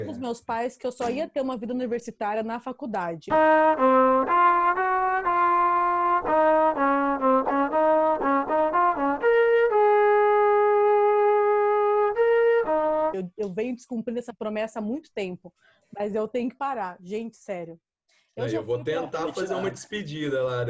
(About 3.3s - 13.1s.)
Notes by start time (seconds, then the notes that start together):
3.30 D#4
3.77 C4
4.27 F4
4.76 F#4
5.24 F4
6.27 D#4
6.75 C#4
7.19 C4
7.49 C#4
7.71 D#4
8.22 C#4
8.49 D#4
8.72 F4
8.96 C#4
9.21 A#4
9.70 G#4
12.15 A#4
12.66 D#4